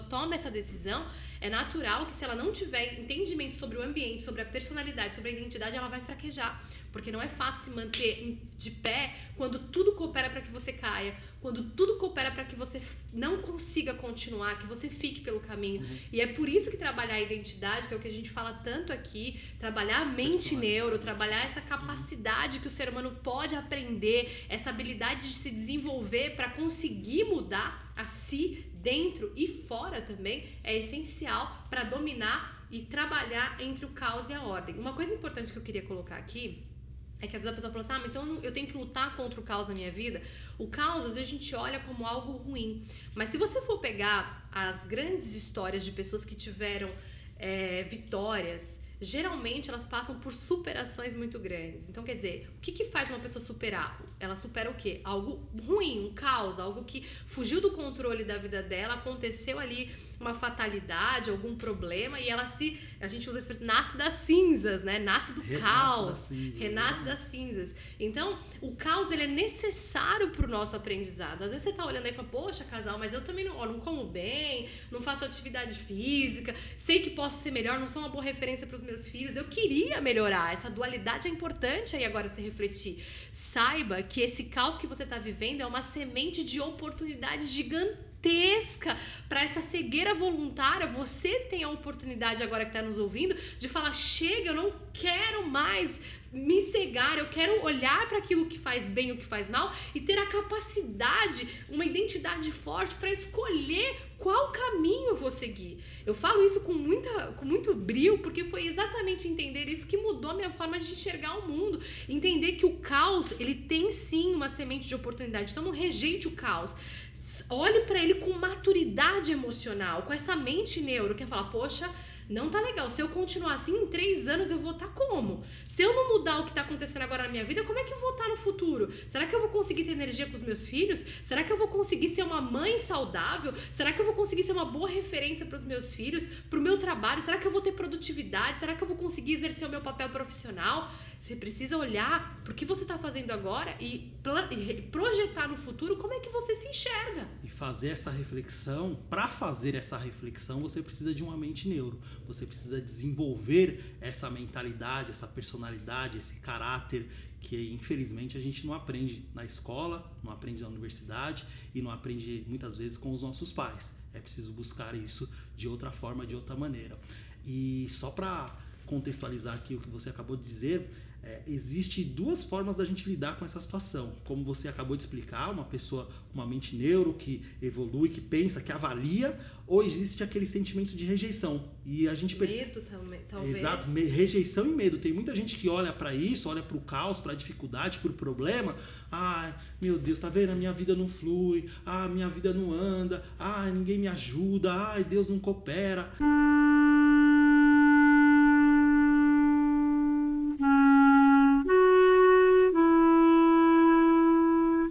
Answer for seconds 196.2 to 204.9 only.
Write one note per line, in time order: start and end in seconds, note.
196.20 200.54 D4
200.58 201.65 C#4
201.65 202.72 F#4
202.72 204.90 E4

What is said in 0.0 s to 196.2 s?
toma essa decisão, é natural que se ela não tiver entendimento sobre o ambiente, sobre a personalidade, sobre a identidade, ela vai fraquejar. Porque não é fácil se manter de pé quando tudo coopera para que você caia, quando tudo coopera para que você não consiga continuar, que você fique pelo caminho. Uhum. E é por isso que trabalhar a identidade, que é o que a gente fala tanto aqui, trabalhar a mente neuro, trabalhar essa capacidade que o ser humano pode aprender, essa habilidade de se desenvolver para conseguir mudar a si dentro e fora também é essencial para dominar e trabalhar entre o caos e a ordem. Uma coisa importante que eu queria colocar aqui é que às vezes a pessoa fala assim, ah, então eu tenho que lutar contra o caos na minha vida. O caos, às vezes, a gente olha como algo ruim. Mas se você for pegar as grandes histórias de pessoas que tiveram é, vitórias, geralmente elas passam por superações muito grandes. Então, quer dizer, o que, que faz uma pessoa superar? Ela supera o quê? Algo ruim, um caos, algo que fugiu do controle da vida dela, aconteceu ali uma fatalidade, algum problema, e ela se. A gente usa a expressão nasce das cinzas, né? Nasce do renasce caos. Das cinzas, renasce né? das cinzas. Então, o caos ele é necessário para o nosso aprendizado. Às vezes você tá olhando aí e fala, poxa, casal, mas eu também não, não como bem, não faço atividade física, sei que posso ser melhor, não sou uma boa referência para os meus filhos. Eu queria melhorar. Essa dualidade é importante aí agora se refletir. Saiba que esse caos que você está vivendo é uma semente de oportunidade gigantesca gigantesca para essa cegueira voluntária. Você tem a oportunidade agora que está nos ouvindo de falar: chega, eu não quero mais me cegar, eu quero olhar para aquilo que faz bem o que faz mal e ter a capacidade, uma identidade forte para escolher qual caminho eu vou seguir. Eu falo isso com, muita, com muito brilho porque foi exatamente entender isso que mudou a minha forma de enxergar o mundo. Entender que o caos, ele tem sim uma semente de oportunidade. Então não rejeite o caos olhe para ele com maturidade emocional, com essa mente neuro, que é falar, poxa, não tá legal. Se eu continuar assim, em três anos eu vou estar tá como? Se eu não mudar o que tá acontecendo agora na minha vida, como é que eu vou estar tá no futuro? Será que eu vou conseguir ter energia com os meus filhos? Será que eu vou conseguir ser uma mãe saudável? Será que eu vou conseguir ser uma boa referência para os meus filhos, para o meu trabalho? Será que eu vou ter produtividade? Será que eu vou conseguir exercer o meu papel profissional? Você precisa olhar para o que você está fazendo agora e projetar no futuro como é que você se enxerga. E fazer essa reflexão, para fazer essa reflexão, você precisa de uma mente neuro. Você precisa desenvolver essa mentalidade, essa personalidade, esse caráter que infelizmente a gente não aprende na escola, não aprende na universidade e não aprende muitas vezes com os nossos pais. É preciso buscar isso de outra forma, de outra maneira. E só para contextualizar aqui o que você acabou de dizer, é, existe duas formas da gente lidar com essa situação. Como você acabou de explicar, uma pessoa com uma mente neuro que evolui, que pensa, que avalia, ou existe aquele sentimento de rejeição. E a gente percebe. Medo também, talvez. Exato, rejeição e medo. Tem muita gente que olha para isso, olha para o caos, para a dificuldade, para o problema. Ah, meu Deus, tá vendo? A minha vida não flui. Ah, minha vida não anda. Ah, ninguém me ajuda. Ah, Deus não coopera.